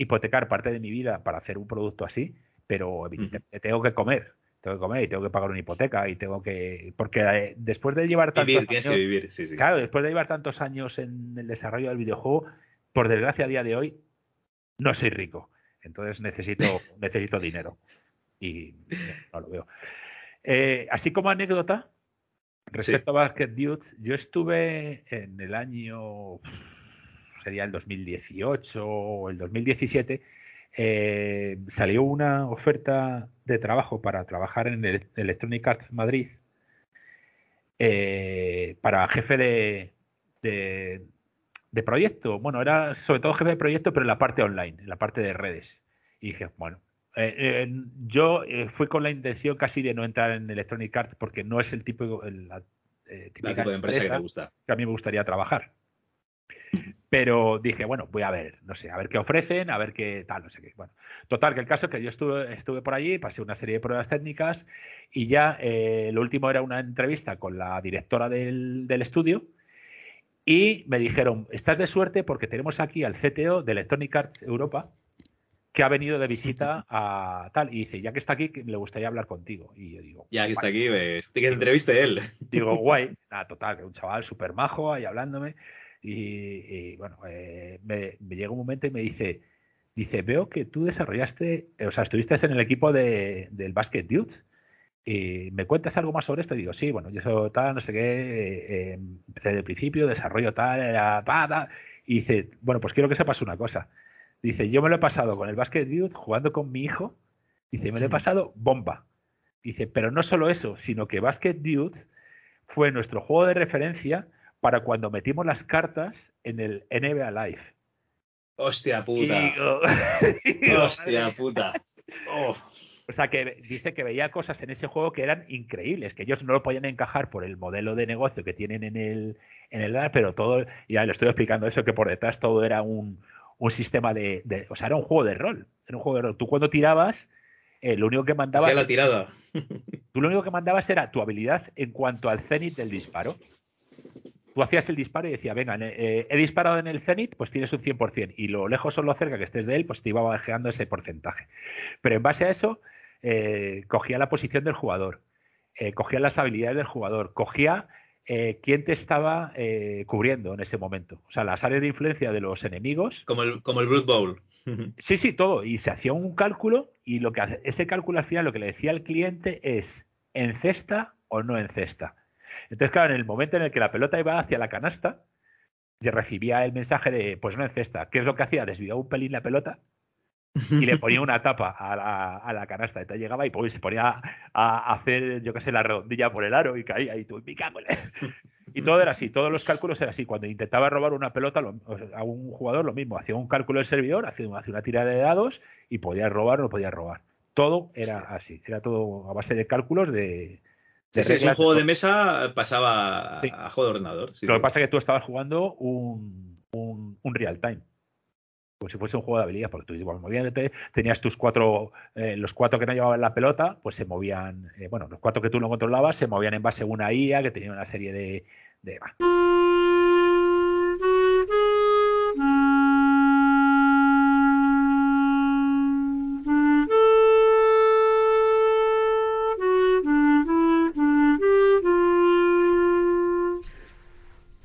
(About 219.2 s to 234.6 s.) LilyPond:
\new Staff \with { instrumentName = "clarinet" } { \time 4/4 \tempo 4 = 133 f'1 | fis'4 gis'2 cis'4~ | cis'1~ | cis'1 |
d'4 a'2.~ | a'2. fis'4 | d'4 e'4 d'4 g'4 | f'1 | }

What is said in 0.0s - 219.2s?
hipotecar parte de mi vida para hacer un producto así, pero evidentemente tengo que comer, tengo que comer y tengo que pagar una hipoteca y tengo que porque eh, después de llevar tantos años, vivir, claro, después de llevar tantos años en el desarrollo del videojuego, por desgracia a día de hoy no soy rico, entonces necesito necesito dinero y no, lo veo. Eh, así como anécdota respecto a Basket Dudes, yo estuve en el año sería el 2018 o el 2017, eh, salió una oferta de trabajo para trabajar en el Electronic Arts Madrid eh, para jefe de, de, proyecto. Bueno, era sobre todo jefe de proyecto, pero en la parte online, en la parte de redes. Y dije, bueno, eh, yo fui con la intención casi de no entrar en Electronic Arts porque no es el tipo, la, típica de empresa que te gusta. Que a mí me gustaría trabajar. Pero dije, bueno, voy a ver, no sé, a ver qué ofrecen, a ver qué tal, no sé qué. Bueno, total, que el caso es que yo estuve, estuve por allí, pasé una serie de pruebas técnicas y ya eh, lo último era una entrevista con la directora del, estudio y me dijeron, estás de suerte porque tenemos aquí al CTO de Electronic Arts Europa que ha venido de visita a tal. Y dice, ya que está aquí, le gustaría hablar contigo. Y yo digo, ya que está aquí, que entreviste él. Digo, guay. Nada, total, que un chaval súper majo ahí hablándome. Y, bueno, eh, me, llega un momento y me dice, dice, veo que tú desarrollaste, o sea, estuviste en el equipo de, del Basket Dudes. Y me cuentas algo más sobre esto. Y digo, sí, bueno, yo soy tal, no sé qué, eh, desde el principio, desarrollo tal, Y dice, bueno, pues quiero que sepas una cosa. Dice, yo me lo he pasado con el Basket Dude jugando con mi hijo. Dice, me lo he pasado bomba. Dice, pero no solo eso, sino que Basket Dude fue nuestro juego de referencia para cuando metimos las cartas en el NBA Live. Hostia puta. Hostia puta. O sea, que dice que veía cosas en ese juego que eran increíbles, que ellos no lo podían encajar por el modelo de negocio que tienen en el, en el pero todo, ya le estoy explicando eso, que por detrás todo era un, un sistema de, O sea, era un juego de rol. Era un juego de rol. Tú cuando tirabas, eh, lo único que mandabas. la tirada. tú lo único que mandabas era tu habilidad en cuanto al cenit del disparo tú hacías el disparo y decía, venga, eh, he disparado en el cenit, pues tienes un 100%, y lo lejos o lo cerca que estés de él, pues te iba bajando ese porcentaje. Pero en base a eso, eh, cogía la posición del jugador, eh, cogía las habilidades del jugador, cogía quién te estaba cubriendo en ese momento. O sea, las áreas de influencia de los enemigos. Como el, como el Bowl. sí, sí, todo. Y se hacía un cálculo, y lo que ese cálculo al final lo que le decía al cliente es, ¿en cesta o no en cesta? Entonces, claro, en el momento en el que la pelota iba hacia la canasta, y recibía el mensaje de, pues no en cesta. ¿Qué es lo que hacía? Desviaba un pelín la pelota y le ponía una tapa a la, a la canasta. Entonces llegaba y pues, se ponía a, hacer, yo qué sé, la redondilla por el aro y caía y tú, picándole. Y todo era así, todos los cálculos eran así. Cuando intentaba robar una pelota a un jugador, lo mismo. Hacía un cálculo del servidor, hacía, una tirada de dados y podía robar o no podía robar. Todo era así, era todo a base de cálculos de, si es un juego de mesa, pasaba a juego de ordenador. Lo que pasa es que tú estabas jugando un, un, real time. Como si fuese un juego de habilidad, porque tú ibas moviéndote, tenías tus cuatro, eh, los cuatro que no llevaban la pelota, pues se movían, eh, bueno, los cuatro que tú no controlabas se movían en base a una IA que tenía una serie de,